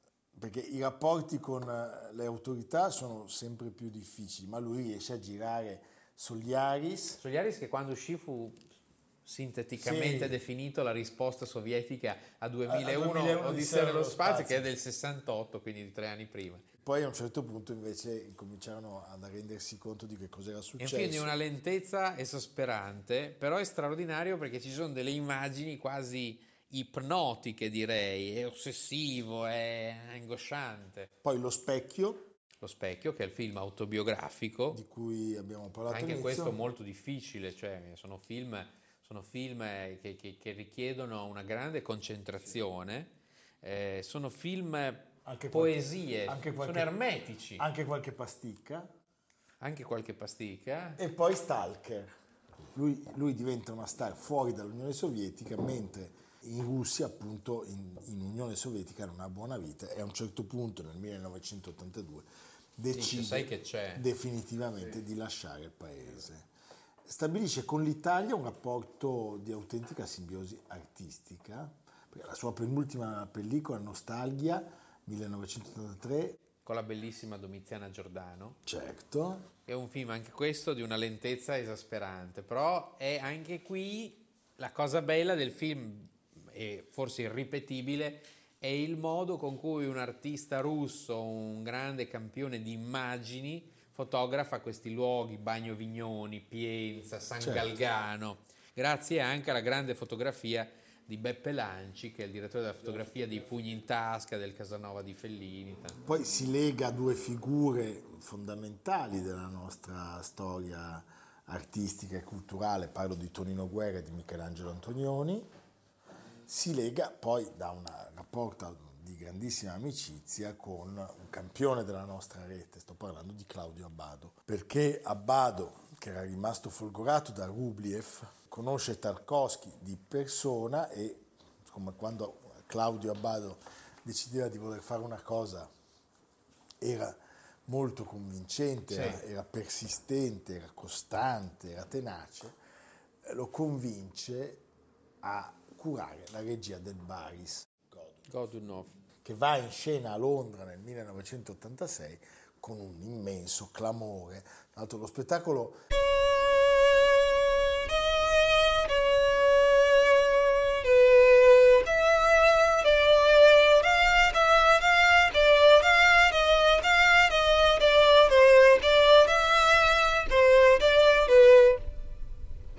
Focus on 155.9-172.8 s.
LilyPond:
\new Staff \with { instrumentName = "violin" } { \time 4/4 \tempo 4 = 121 cis''1 | dis''2 cis''2~ | cis''2 b'2 | e''2 d''2 |
f''4 e''4 f''4 d''4 | f''4 dis''4 f''4 dis''4 | d''4 c''4 d''4 e''4~ | e''4 c''4 d''4 b'4 | }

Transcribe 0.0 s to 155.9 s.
perché i rapporti con eh, le autorità sono sempre più difficili, ma lui riesce a girare Soliaris, Soliaris che quando uscì fu sinteticamente Sì. definito la risposta sovietica a 2001, 2001 Odissea nello spazio, spazio. che è del 68, quindi di tre anni prima. poi a un certo punto invece incominciarono ad rendersi conto di che cos'era È un successo. film di una lentezza esasperante, però è straordinario perché ci sono delle immagini quasi ipnotiche, direi, è ossessivo, è angosciante. Poi Lo specchio, Lo specchio, che è il film autobiografico, di cui abbiamo parlato anche all'inizio. questo molto difficile, cioè sono film, sono film eh, che, che- che richiedono una grande concentrazione, eh, sono film Anche qualche- poesie, anche qualche- sono ermetici, Anche qualche pasticca. anche qualche pasticca. E poi Stalker. Lui, lui diventa una star fuori dall'Unione Sovietica, mentre in Russia, appunto, in, in Unione Sovietica era una buona vita e a un certo punto, nel 1982, decide sai che c'è. definitivamente di lasciare il paese. Stabilisce con l'Italia un rapporto di autentica simbiosi artistica, perché la sua penultima pellicola, Nostalgia, 1983, con la bellissima Domiziana Giordano. certo, È un film anche questo di una lentezza esasperante, però è anche qui la cosa bella del film, e forse irripetibile, è il modo con cui un artista russo, un grande campione di immagini, fotografa questi luoghi, Bagno Vignoni, Pienza, San Certo. Galgano, grazie anche alla grande fotografia di Beppe Lanci, che è il direttore della fotografia di Pugni in tasca del Casanova di Fellini. Poi si lega a due figure fondamentali della nostra storia artistica e culturale, parlo di Tonino Guerra e di Michelangelo Antonioni, si lega poi da un rapporto di grandissima amicizia con un campione della nostra rete, sto parlando di Claudio Abbado, perché Abbado, che era rimasto folgorato da Rubliev, conosce Tarkovsky di persona e come quando Claudio Abbado decideva di voler fare una cosa era molto convincente, sì. era, era persistente, era costante, era tenace, lo convince a curare la regia del Baris Godunov. Che va in scena a Londra nel 1986 con un immenso clamore. Tra l'altro lo spettacolo